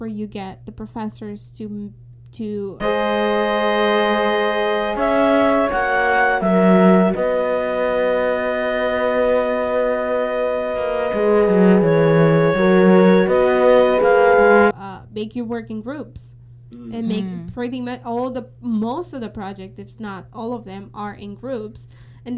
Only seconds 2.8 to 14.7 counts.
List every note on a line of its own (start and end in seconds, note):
2.80 4.95 G#3
2.80 5.71 G#4
2.80 4.96 C5
2.80 4.97 D#5
4.96 5.68 C#4
4.96 6.40 C#5
4.96 5.70 E5
5.71 6.41 A#3
5.71 11.13 F#4
5.71 6.40 F#5
6.40 7.13 F#3
6.40 7.14 A#4
6.40 7.13 E5
7.14 10.75 B3
7.14 12.56 B4
7.14 11.83 D#5
10.75 11.11 A#3
11.13 11.48 G#3
11.13 12.56 G#4
11.48 11.81 F#3
11.81 12.53 E3
11.81 13.27 C#5
12.54 13.26 F#3
12.54 13.97 F#4
12.54 13.26 A#4
13.26 13.99 B3
13.26 14.71 B4
13.26 14.00 D#5
13.97 14.37 A#3
13.97 14.69 G#4
13.97 14.71 F5
14.37 14.71 G#3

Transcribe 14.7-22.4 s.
uh, make you work in groups Mm. and make mm. pretty much all the most of the project, if not all of them, are in groups, and